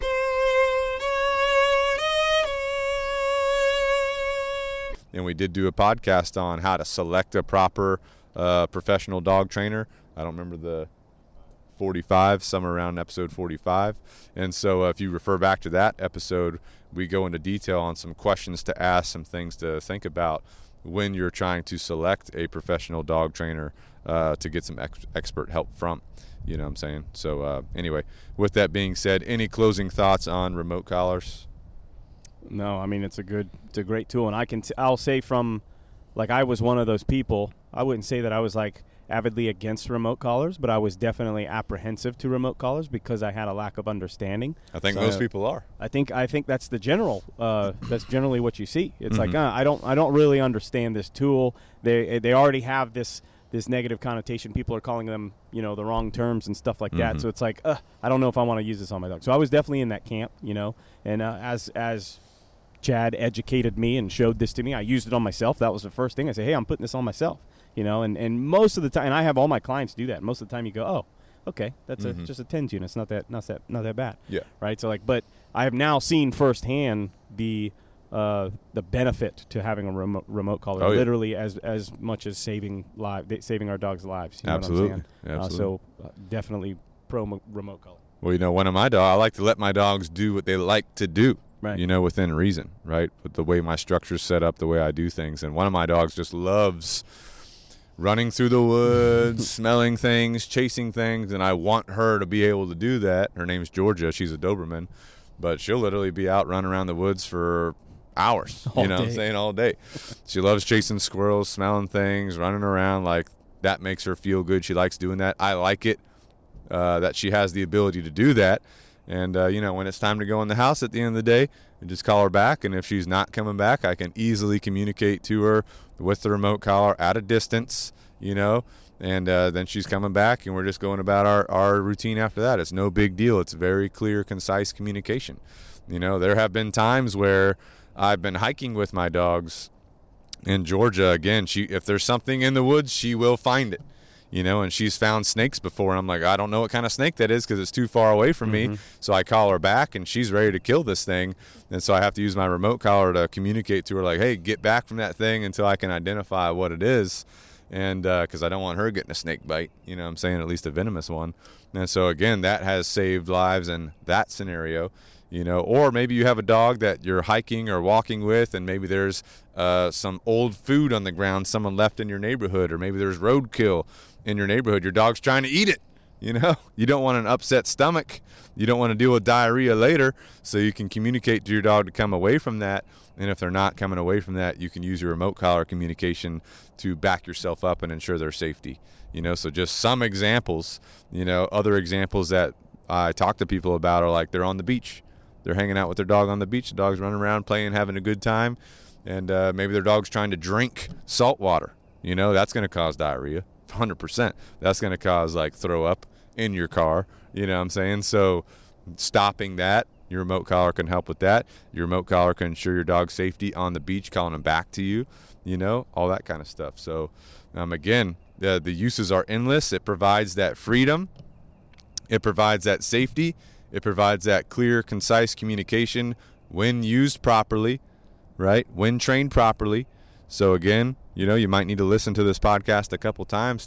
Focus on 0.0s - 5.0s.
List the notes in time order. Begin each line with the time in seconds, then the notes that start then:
0.01 C5
0.99 C#5
1.98 D#5
2.44 C#5